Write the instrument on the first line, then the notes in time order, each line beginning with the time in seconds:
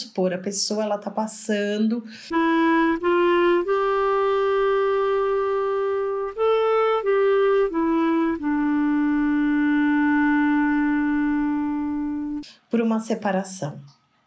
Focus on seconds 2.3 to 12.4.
clarinet
2.31 E4
3.00 F4
3.64 G4
6.35 A4
7.03 G4
7.70 E4
8.39 D4